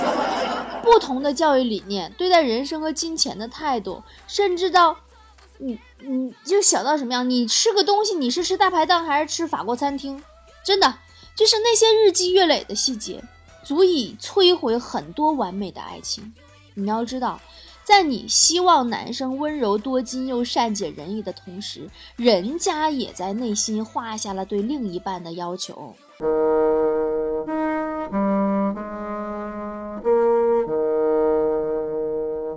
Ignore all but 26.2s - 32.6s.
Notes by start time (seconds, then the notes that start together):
26.20 D#3
27.45 D#4
28.11 G3
28.74 G#3
30.03 A#3
30.65 D#3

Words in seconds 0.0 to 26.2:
不同的教育理念，对待人生和金钱的态度，甚至到你，你就小到什么样？你吃个东西，你是吃大排档还是吃法国餐厅？真的，就是那些日积月累的细节，足以摧毁很多完美的爱情。你要知道，在你希望男生温柔多金又善解人意的同时，人家也在内心画下了对另一半的要求。